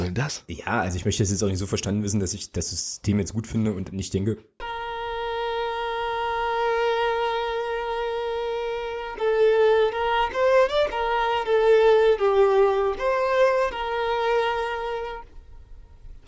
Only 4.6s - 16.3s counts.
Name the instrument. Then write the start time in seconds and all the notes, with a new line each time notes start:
violin
4.60 A#4
9.18 A4
9.92 A#4
10.33 C5
10.69 D5
10.91 A#4
11.45 A4
12.18 G4
12.98 C5
13.71 A#4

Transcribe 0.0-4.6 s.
soll denn das? Ja, also ich möchte das jetzt auch nicht so verstanden wissen, dass ich das System jetzt gut finde und nicht denke,